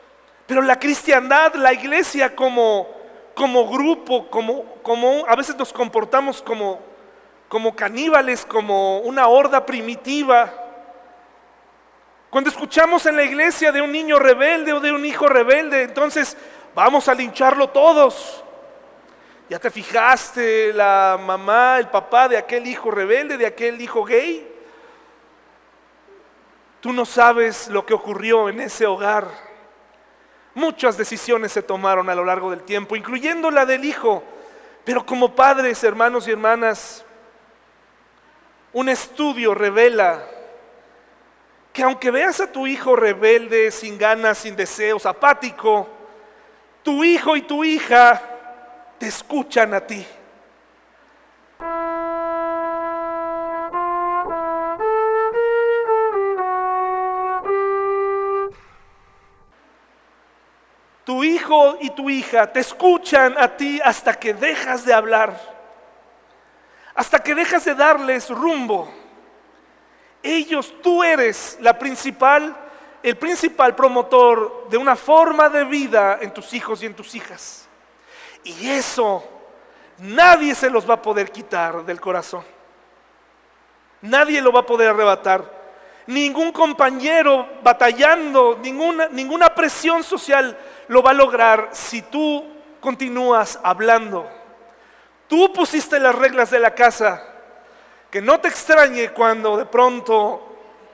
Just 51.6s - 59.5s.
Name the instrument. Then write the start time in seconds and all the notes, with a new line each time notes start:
trombone
51.60 E4
53.72 F4
54.28 E4
54.79 A4
55.32 A#4
55.86 A4
56.12 G4
56.37 F#4
57.45 G4